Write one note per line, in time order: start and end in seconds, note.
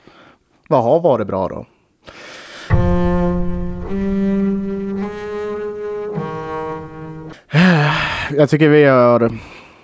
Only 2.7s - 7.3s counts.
2.70 3.84 F3
3.87 5.01 G3
5.01 6.16 G#3
6.16 7.31 D#3